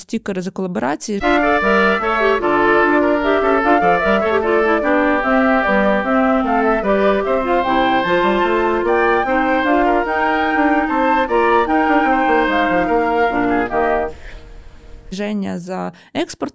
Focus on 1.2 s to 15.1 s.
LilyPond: <<
  \new Staff \with { instrumentName = "flute" } { \time 4/4 \tempo 4 = 149 f''4 e''2 d''4~ | d''4 e''4 f''4 e''4 | d''2 e''4 d''4 | e''4 f''8 e''8 d''4 e''8 f''8 |
g''4 a''2 g''4~ | g''4 f''4 g''2 | a''4 ais''4 g''2 | f''2. dis''4 | }
  \new Staff \with { instrumentName = "oboe" } { \time 4/4 e''8 d''4. cis''4 a'4~ | a'8 ais'4 a'4 d''4 cis''8 | a'4 g'2.~ | g'4 a'4 b'4 c''4~ |
c''2. d''4 | c''4. ais'2~ ais'8 | c''4 d''4 ais'4 c''4~ | c''4 ais'4. gis'8 g'4 | }
  \new Staff \with { instrumentName = "clarinet" } { \time 4/4 f'8 a'8 ais'4 a'8 g'8 f'4~ | f'4 g'4 f'8 a'8 ais'8 a'16 g'16 | f'8 e'8 d'4 c'4 g4 | c'2 g'4. f'8 |
e'4 f'2. | dis'4 f'4 dis'2~ | dis'4 f'4 dis'2~ | dis'2 d'4 ais4 | }
  \new Staff \with { instrumentName = "bassoon" } { \time 4/4 d'4 g4 a4 d4 | d'4. cis'8 d'8 f8 g8 a8~ | a4 b4 c'4 b4 | c'4 a4 g4 c'4 |
c4 f8 g8 a4 ais4 | c'4 d'4 dis'4~ dis'16 d'8. | c'4 ais4 dis'8 d'8 c'8 ais8 | gis8 f8 ais4 ais,4 dis4 | }
>>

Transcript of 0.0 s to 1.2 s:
стікери, за колаборації,